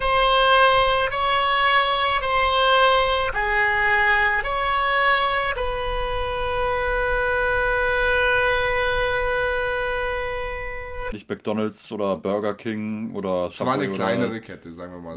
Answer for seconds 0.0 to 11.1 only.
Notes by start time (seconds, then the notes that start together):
0.00 C5
1.11 C#5
2.21 C5
3.33 G#4
4.43 C#5
5.56 B4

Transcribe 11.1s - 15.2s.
nicht McDonalds oder Burger King oder Es war eine kleinere Oder Kette, sagen wir mal